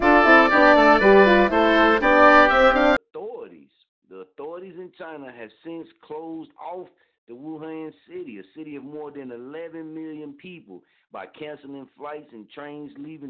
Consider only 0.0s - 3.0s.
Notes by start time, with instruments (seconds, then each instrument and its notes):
0.00 bassoon D4, horn F4, oboe A4 D5
0.24 bassoon C4, horn E4
0.50 bassoon B3, horn D4, oboe G4
0.75 bassoon A3, oboe A4
1.00 bassoon G3, horn G4, oboe B4
1.26 horn F4
1.47 bassoon A3, horn E4, oboe A4 C5
2.00 bassoon B3, horn D4, oboe G4 D5
2.49 bassoon C4, horn C4, oboe E5
2.74 horn D4, oboe F5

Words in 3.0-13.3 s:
authorities, the authorities in China have since closed off the Wuhan city, a city of more than 11 million people, by canceling flights and trains leaving